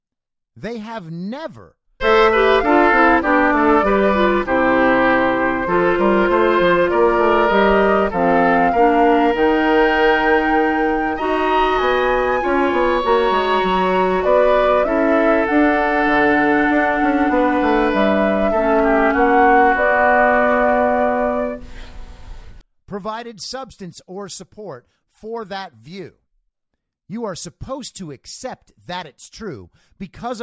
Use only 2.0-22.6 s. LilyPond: <<
  \new Staff \with { instrumentName = "flute" } { \time 4/4 \tempo 4 = 98 e''4 f''4 d''2 | c''1 | d''4 dis''4 f''2 | g''2. ais''4 |
gis''2 ais''2 | d''4 e''4 fis''2~ | fis''2 e''2 | fis''4 d''2. | }
  \new Staff \with { instrumentName = "oboe" } { \time 4/4 c''8 b'8 a'4 g'8 a'8 b'4 | g'2 a'8 ais'8 c''4 | ais'2 a'4 ais'4~ | ais'2. dis''4~ |
dis''4 cis''2. | b'4 a'2.~ | a'4 b'2 a'8 g'8 | fis'1 | }
  \new Staff \with { instrumentName = "clarinet" } { \time 4/4 a'8 g'8 f'8 e'8 d'4 g'8 f'8 | e'2 f'2~ | f'4 g'4 c'4 d'4 | dis'2. fis'4~ |
fis'4 f'4 fis'2~ | fis'4 e'4 d'2~ | d'2. cis'4~ | cis'4 b2. | }
  \new Staff \with { instrumentName = "bassoon" } { \time 4/4 a4 d'8 c'8 b8 a8 g4 | c2 f8 g8 a8 f8 | ais8 a8 g4 f4 ais4 | dis2. dis'4 |
b4 cis'8 b8 ais8 gis8 fis4 | b4 cis'4 d'4 d4 | d'8 cis'8 b8 a8 g4 a4 | ais4 b2. | }
>>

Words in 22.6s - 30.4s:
provided substance or support for that view. You are supposed to accept that it's true because